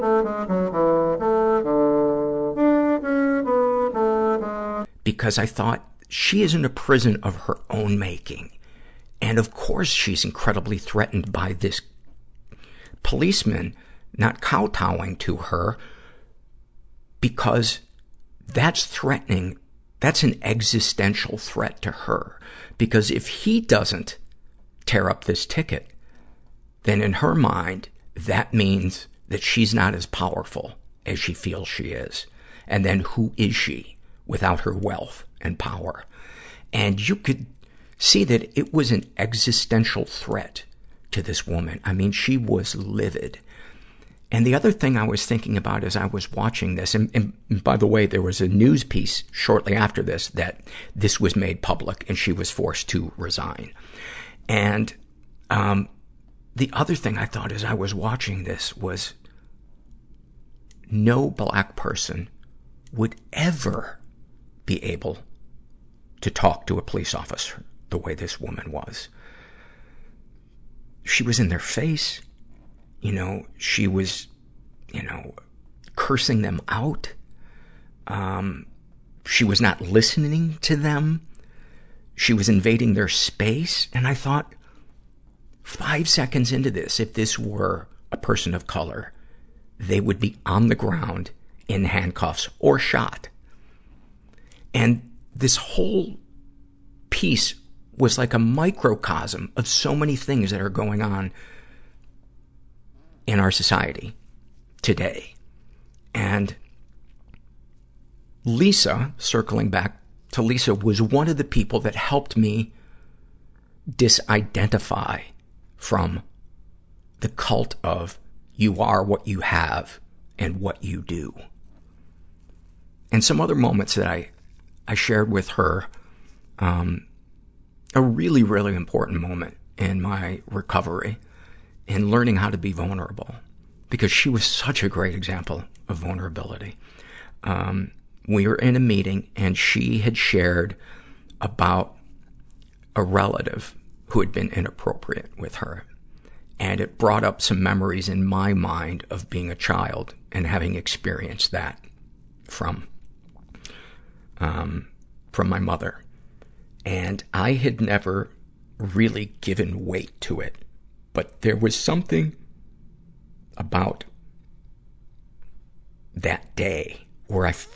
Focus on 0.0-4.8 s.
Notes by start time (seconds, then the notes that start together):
0.00 A3
0.23 G#3
0.47 F#3
0.71 E3
1.19 A3
1.62 D3
2.54 D4
3.01 C#4
3.44 B3
3.93 A3
4.39 G#3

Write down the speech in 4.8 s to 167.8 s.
because I thought she is in a prison of her own making. And of course she's incredibly threatened by this policeman not kowtowing to her because that's threatening. That's an existential threat to her. Because if he doesn't tear up this ticket, then in her mind, that means that she's not as powerful as she feels she is. And then who is she without her wealth and power? And you could see that it was an existential threat to this woman. I mean, she was livid. And the other thing I was thinking about as I was watching this, and, and, by the way, there was a news piece shortly after this that this was made public and she was forced to resign. And, um, the other thing I thought as I was watching this was no black person would ever be able to talk to a police officer the way this woman was. She was in their face. You know, she was, you know, cursing them out. Um, she was not listening to them. She was invading their space. And I thought, five seconds into this, if this were a person of color, they would be on the ground in handcuffs or shot. And this whole piece was like a microcosm of so many things that are going on in our society today. And Lisa, circling back to Lisa, was one of the people that helped me disidentify from the cult of you are what you have and what you do. And some other moments that I, I shared with her, um, a really, really important moment in my recovery in learning how to be vulnerable because she was such a great example of vulnerability. Um, we were in a meeting and she had shared about a relative who had been inappropriate with her. And it brought up some memories in my mind of being a child and having experienced that from, um, from my mother. And I had never really given weight to it. But there was something about that day where I